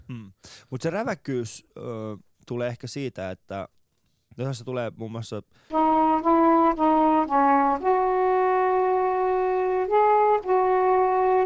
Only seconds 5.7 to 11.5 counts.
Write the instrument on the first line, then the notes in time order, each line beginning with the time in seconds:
saxophone
5.70 D#4
6.21 E4
6.75 D#4
7.26 C#4
7.79 F#4
9.87 G#4
10.43 F#4